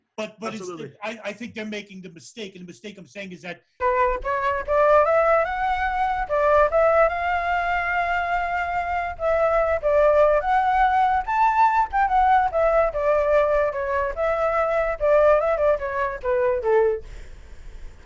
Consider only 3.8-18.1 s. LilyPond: \new Staff \with { instrumentName = "flute" } { \time 4/4 \tempo 4 = 145 b'4 cis''4 d''4 e''4 | fis''2 d''4 e''4 | f''1~ | f''4 e''4. d''4. |
fis''2 a''4. g''8 | fis''4 e''4 d''2 | cis''4 e''2 d''4 | e''8 d''8 cis''4 b'4 a'4 | }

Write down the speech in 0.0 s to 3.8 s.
But but Absolutely. it's I, I think they're making the mistake, and the mistake I'm saying is that